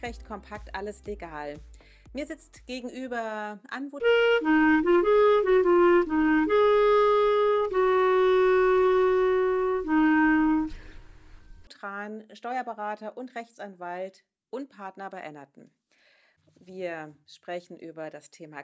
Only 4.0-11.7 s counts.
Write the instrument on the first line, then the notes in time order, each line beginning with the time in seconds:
clarinet
4.00 A#4
4.41 D#4
4.83 F4
5.02 G#4
5.43 F#4
5.63 F4
6.05 D#4
6.46 G#4
7.70 F#4
9.84 D#4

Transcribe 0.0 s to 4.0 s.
Recht Kompakt Alles Legal. Mir sitzt gegenüber Anwu